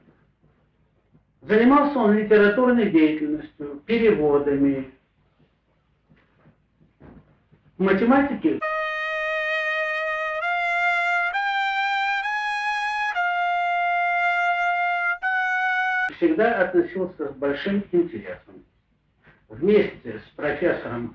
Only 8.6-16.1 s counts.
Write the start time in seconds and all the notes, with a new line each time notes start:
8.61 D#5
10.41 F5
11.33 G5
12.22 G#5
13.14 F5
15.21 F#5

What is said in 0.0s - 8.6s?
Занимался он литературной деятельностью, переводами. К математике